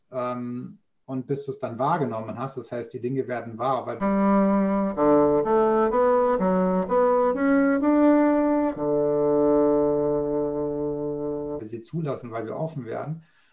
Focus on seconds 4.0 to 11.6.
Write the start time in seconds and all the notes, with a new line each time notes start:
4.00 G3
4.95 D3
5.44 A3
5.90 B3
6.38 F#3
6.88 B3
7.34 C#4
7.80 D4
8.75 D3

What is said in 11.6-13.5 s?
wir sie zulassen, weil wir offen werden,